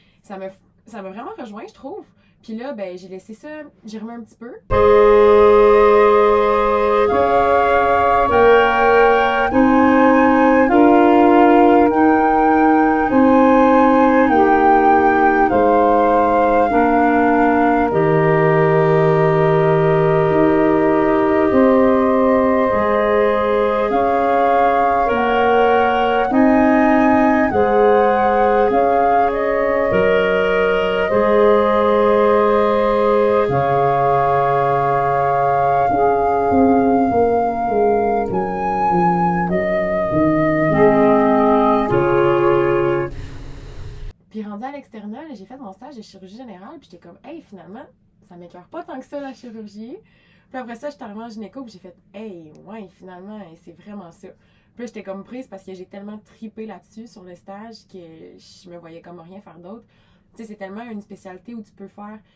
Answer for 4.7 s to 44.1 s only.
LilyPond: <<
  \new Staff \with { instrumentName = "flute" } { \time 4/4 \tempo 4 = 50 dis''2 f''4 g''4 | gis''4 f''4 g''4 gis''4 | g''4 f''2 dis''4~ | dis''1 |
f''4 fis''4 gis''4 fis''4 | f''8 dis''2.~ dis''8 | f''1 | gis''4 dis''2 cis''4 | }
  \new Staff \with { instrumentName = "saxophone" } { \time 4/4 c''2 cis''2 | c''4 ais'2 c''4 | g'4 c''4 ais'2~ | ais'2 c''2 |
cis''2 dis''4 c''4 | cis''2 c''2 | cis''2 gis'4 ais'4~ | ais'2 gis'2 | }
  \new Staff \with { instrumentName = "clarinet" } { \time 4/4 gis'2. ais'4 | dis'4 f'4 dis'2~ | dis'2 d'4 g'4~ | g'2. gis'4~ |
gis'4 ais'4 dis'4 gis'4~ | gis'4 ais'4 gis'2~ | gis'2 cis'2~ | cis'2 c'4 f'4 | }
  \new Staff \with { instrumentName = "tuba" } { \time 4/4 gis2 cis'4 ais4 | c'4 d'4 dis'4 c'4 | ais4 gis4 ais4 dis4~ | dis4 dis'4 c'4 gis4 |
cis'4 ais4 c'4 gis4 | cis'4 fis4 gis2 | cis2 cis'8 c'8 ais8 gis8 | fis8 f8 fis8 dis8 gis4 cis4 | }
>>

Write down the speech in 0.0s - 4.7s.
ça m'a ça vraiment rejoint, je trouve. Puis là, ben, j'ai laissé ça, j'ai remis un petit peu.